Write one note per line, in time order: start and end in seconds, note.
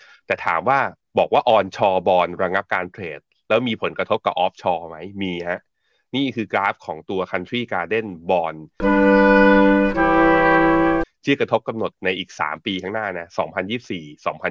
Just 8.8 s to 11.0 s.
8.80 9.91 G3
8.80 9.92 D4
8.80 9.92 B4
8.80 9.94 B4
9.92 11.04 E3
9.92 11.04 E4
9.92 11.04 G4
9.92 11.03 C#5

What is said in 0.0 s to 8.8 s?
แต่ถามว่าบอกว่าออนชอบอลระงับการเทรด แล้วมีผลกระทบกับออฟชอไหมมีฮะ นี่คือกราฟของตัว Country Garden Bond